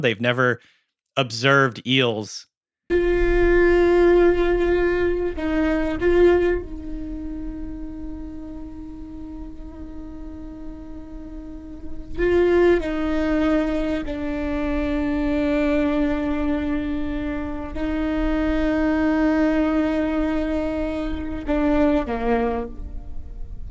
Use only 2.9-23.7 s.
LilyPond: \new Staff \with { instrumentName = "viola" } { \time 4/4 \tempo 4 = 97 f'1 | dis'4 f'4 dis'2~ | dis'1~ | dis'2. f'4 |
dis'2 d'2~ | d'1 | dis'1~ | dis'2 d'4 ais4 | }